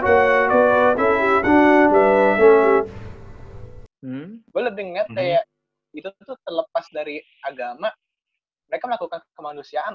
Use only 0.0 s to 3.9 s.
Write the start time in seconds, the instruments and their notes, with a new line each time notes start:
0.00 tuba A#3, trombone F#4, horn C#5, trumpet F#5
0.49 tuba B3, horn B4, trumpet D5
0.96 tuba C#4, trombone E4, horn A4, trumpet E5
1.19 horn G4
1.43 tuba D4, trombone D4, horn F#4, trumpet F#5
1.90 tuba G3, horn B4, trumpet E5
2.37 tuba A3, trombone C#4, horn A4
2.62 horn G4